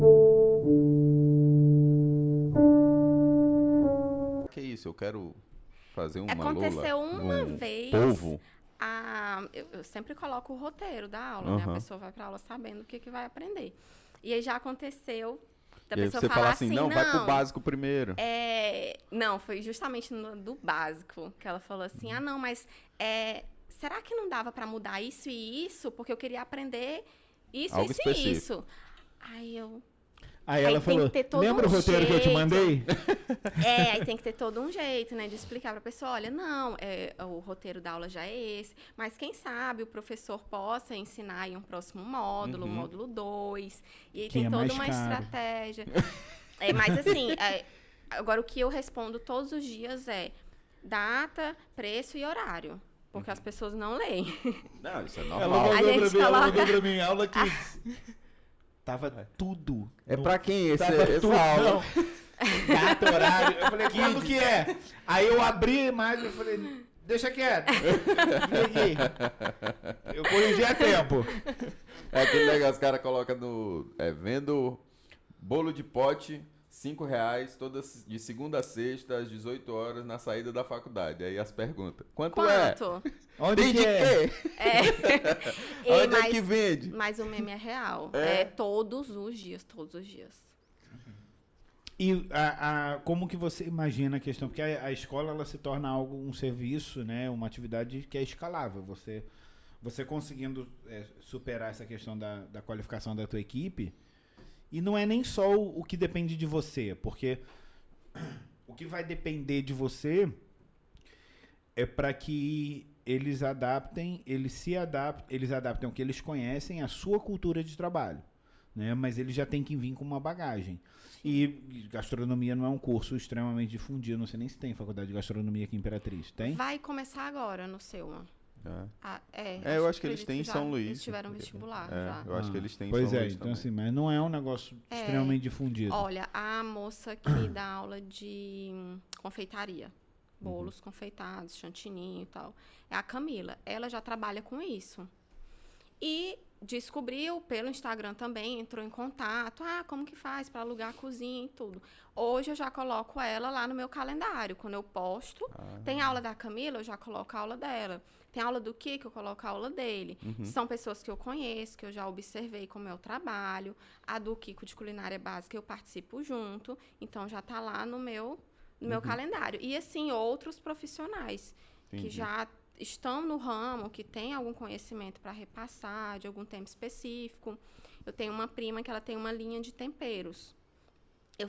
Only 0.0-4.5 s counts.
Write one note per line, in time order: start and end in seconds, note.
0.00 0.62 A3
0.62 2.54 D3
2.55 3.82 D4
3.82 4.45 C#4